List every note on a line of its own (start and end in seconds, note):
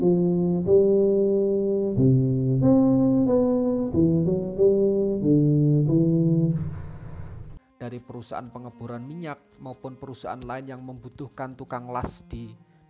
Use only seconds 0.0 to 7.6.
0.00 0.65 F3
0.66 1.96 G3
1.97 2.61 C3
2.61 3.26 C4
3.26 3.91 B3
3.93 4.25 E3
4.25 4.57 F#3
4.57 5.21 G3
5.21 5.87 D3
5.88 6.53 E3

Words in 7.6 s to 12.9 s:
dari perusahaan pengeboran minyak maupun perusahaan lain yang membutuhkan tukang las di